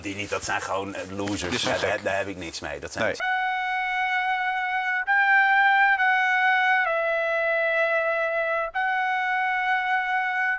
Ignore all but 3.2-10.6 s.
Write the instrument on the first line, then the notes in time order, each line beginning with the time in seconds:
trumpet
3.20 F#5
5.06 G5
5.98 F#5
6.85 E5
8.74 F#5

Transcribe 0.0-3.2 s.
die niet. Dat zijn gewoon eh, losers. Ja, daar, heb ik niks mee. Dat, zijn, Nee.